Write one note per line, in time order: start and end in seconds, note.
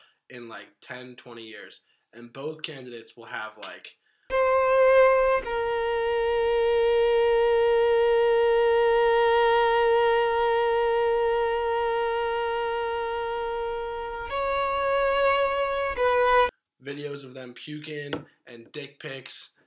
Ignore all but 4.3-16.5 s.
4.30 5.41 C5
5.44 14.29 A#4
14.29 15.96 C#5
15.96 16.49 B4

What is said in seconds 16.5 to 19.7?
videos of them puking and dick pics